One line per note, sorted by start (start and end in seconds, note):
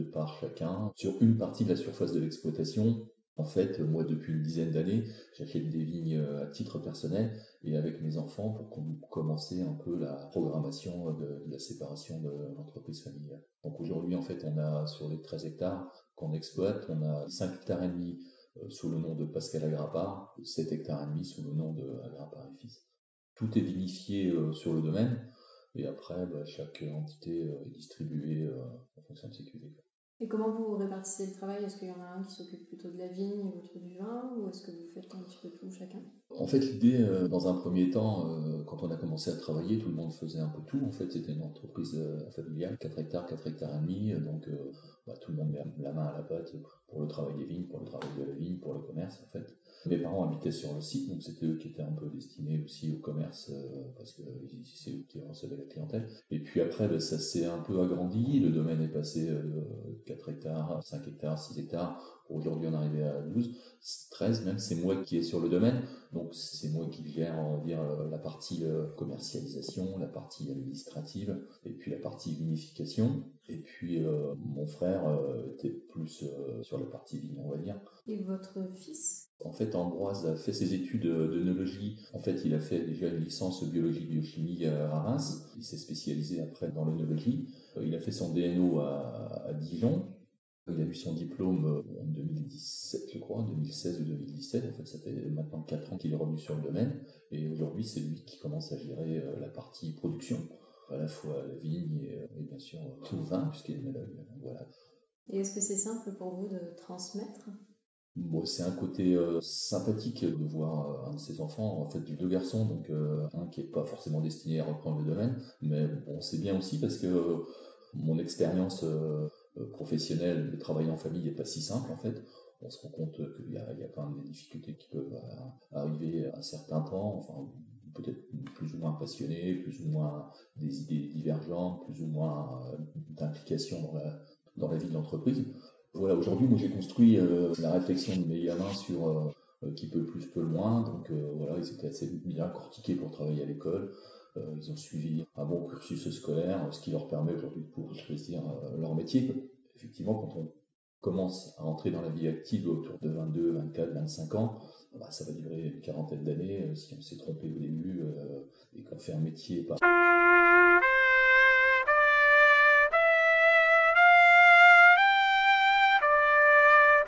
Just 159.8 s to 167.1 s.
159.81 160.81 F4
160.81 161.84 C5
161.86 162.90 D5
162.92 163.95 E5
163.95 164.96 F5
164.96 166.00 G5
166.01 167.04 D5